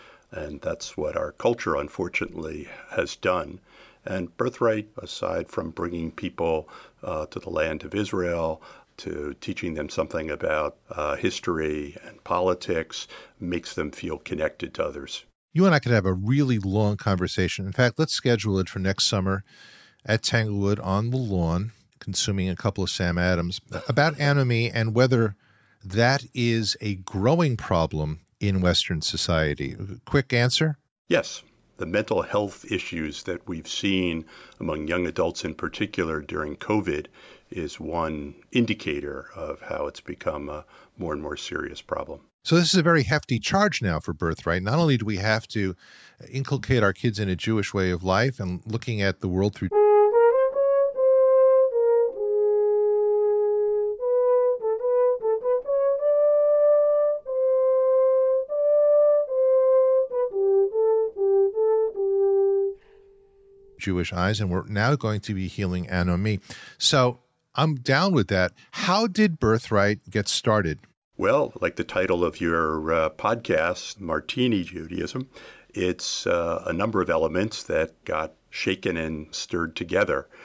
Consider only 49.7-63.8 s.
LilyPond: \new Staff \with { instrumentName = "horn" } { \time 4/4 \tempo 4 = 147 gis'4 ais'8 c''8 cis''4 c''4~ | c''4 ais'4 gis'2~ | gis'2~ gis'8 b'4. | a'8 b'4 a'8 b'8 cis''4 d''8~ |
d''2~ d''8 c''4.~ | c''4. d''2 c''8~ | c''4. b'8 g'4 a'4 | g'4 a'4 g'2 | }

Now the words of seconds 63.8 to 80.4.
Jewish eyes, and we're now going to be healing anomie. So, I'm down with that. How did Birthright get started? Well, like the title of your uh, podcast, Martini Judaism, it's uh, a number of elements that got shaken and stirred together.